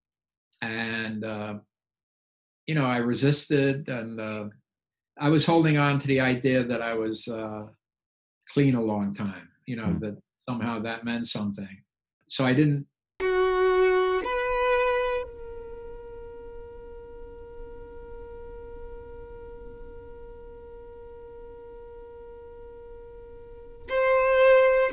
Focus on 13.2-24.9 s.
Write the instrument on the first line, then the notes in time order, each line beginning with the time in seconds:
violin
13.20 F#4
14.24 B4
15.22 A#4
23.88 C5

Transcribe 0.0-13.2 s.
And, uh, you know, I resisted and uh, I was holding on to the idea that I was uh, clean a long time, you know, mm. that somehow that meant something. So I didn't,